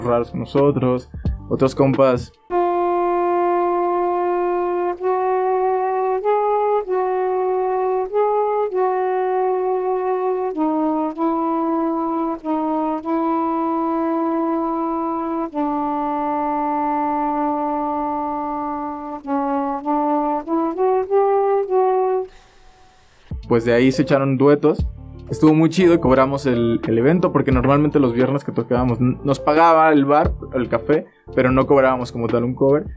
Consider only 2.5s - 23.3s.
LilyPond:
\new Staff \with { instrumentName = "saxophone" } { \time 4/4 \tempo 4 = 97 f'1 | fis'2 gis'4 fis'4~ | fis'4 gis'4 fis'2~ | fis'4 dis'4 e'2 |
dis'4 e'2.~ | e'4 d'2.~ | d'2. cis'4 | d'4 e'8 fis'8 g'4 fis'4 | }